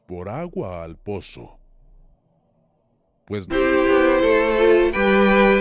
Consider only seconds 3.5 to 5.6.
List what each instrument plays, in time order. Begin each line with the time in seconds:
3.50 cello C4, viola E4, violin G4 C5
3.87 cello B3
4.21 cello A3, violin A4
4.58 viola F4
4.92 cello G3, viola G4, violin B4 G5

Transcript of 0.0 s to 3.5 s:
por agua al pozo. Pues